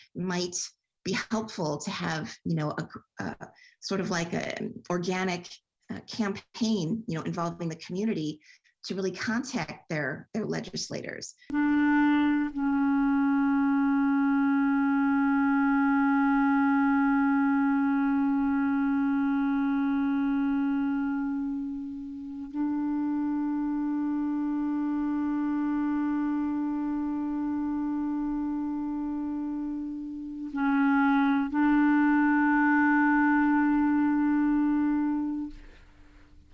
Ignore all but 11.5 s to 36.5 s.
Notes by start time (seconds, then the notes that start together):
11.50 D4
12.53 C#4
22.50 D4
30.52 C#4
31.50 D4